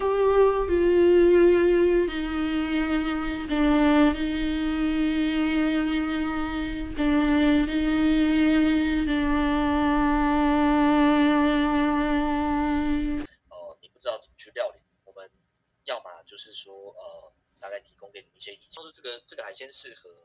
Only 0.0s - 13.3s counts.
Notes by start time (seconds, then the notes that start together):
0.00 G4
0.68 F4
2.07 D#4
3.49 D4
4.14 D#4
6.97 D4
7.67 D#4
9.06 D4